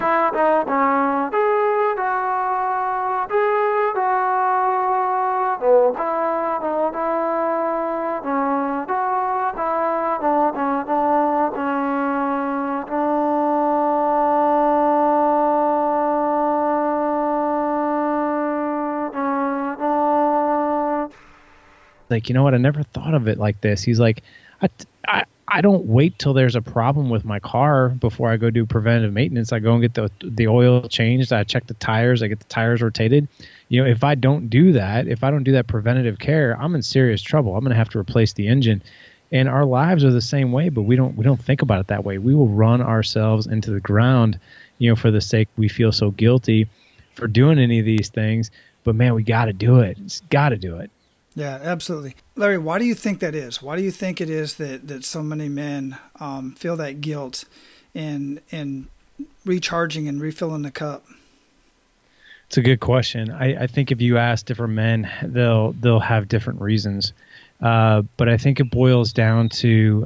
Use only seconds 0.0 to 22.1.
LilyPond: \new Staff \with { instrumentName = "trombone" } { \time 4/4 \tempo 4 = 91 e'8 dis'8 cis'4 gis'4 fis'4~ | fis'4 gis'4 fis'2~ | fis'8 b8 e'4 dis'8 e'4.~ | e'8 cis'4 fis'4 e'4 d'8 |
cis'8 d'4 cis'2 d'8~ | d'1~ | d'1~ | d'4 cis'4 d'2 | }